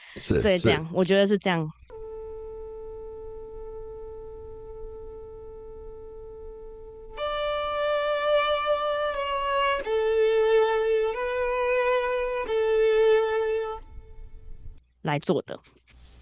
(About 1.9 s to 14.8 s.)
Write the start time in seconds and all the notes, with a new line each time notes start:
1.90 A4
7.17 D5
9.14 C#5
9.84 A4
11.14 B4
12.47 A4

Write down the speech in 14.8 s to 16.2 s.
来做的。